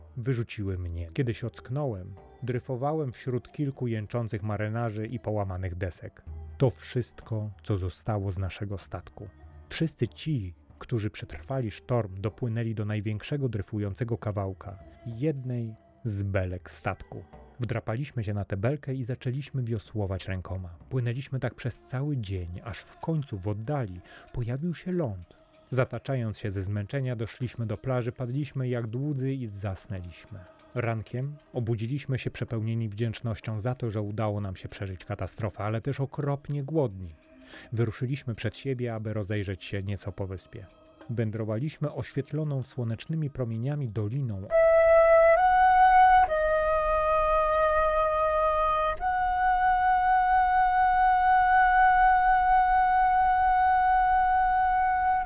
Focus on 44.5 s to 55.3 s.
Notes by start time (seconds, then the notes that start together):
44.50 E5
45.36 F#5
46.27 D#5
48.99 F#5